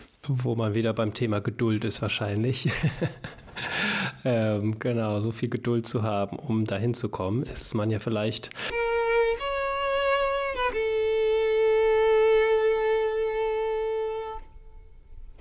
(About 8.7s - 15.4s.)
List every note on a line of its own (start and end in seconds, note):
8.70 9.37 A#4
9.39 10.55 C#5
10.55 10.72 B4
10.72 14.39 A4